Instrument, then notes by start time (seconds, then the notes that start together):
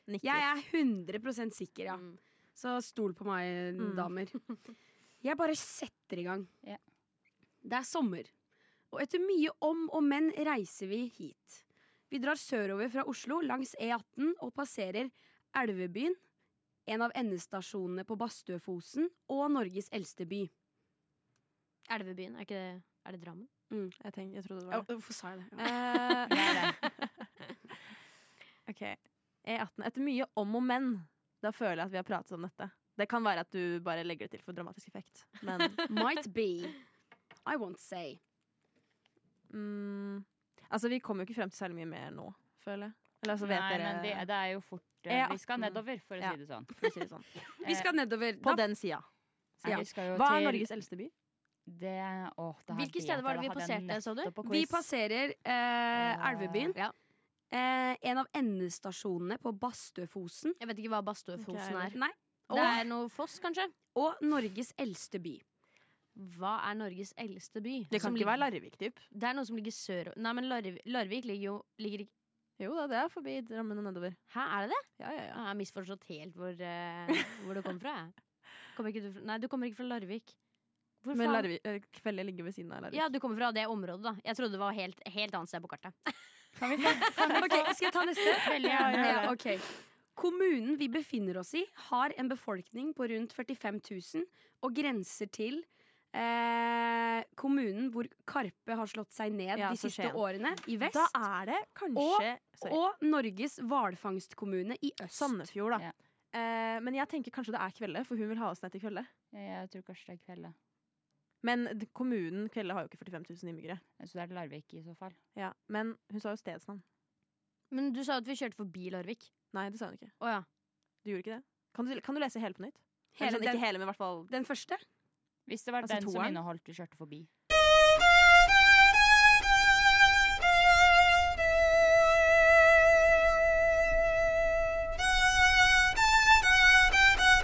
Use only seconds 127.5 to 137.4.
violin
127.50 D#5
128.00 F5
128.48 G5
128.93 G#5
129.42 G5
130.41 F5
131.36 E5
134.98 F#5
135.96 A5
136.42 F#5
136.92 G5
137.18 F#5